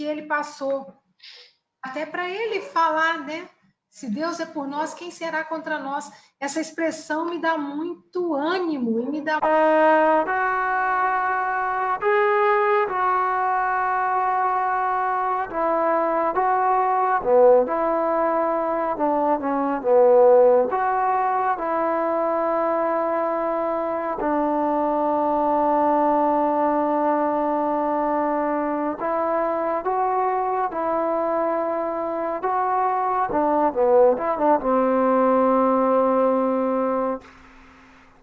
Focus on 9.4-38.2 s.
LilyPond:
\new Staff \with { instrumentName = "trombone" } { \time 4/4 \tempo 4 = 69 dis'4 fis'2 gis'4 | fis'2. e'4 | fis'4 b8 e'4. d'8 cis'8 | b4 fis'4 e'2~ |
e'4 d'2.~ | d'2~ d'8 e'4 fis'8~ | fis'8 e'2 fis'4 d'8 | b8 e'16 d'16 c'2. | }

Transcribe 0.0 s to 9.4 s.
ele passou? Até para ele falar, né? Se Deus é por nós, quem será contra nós? Essa expressão me dá muito ânimo e me dá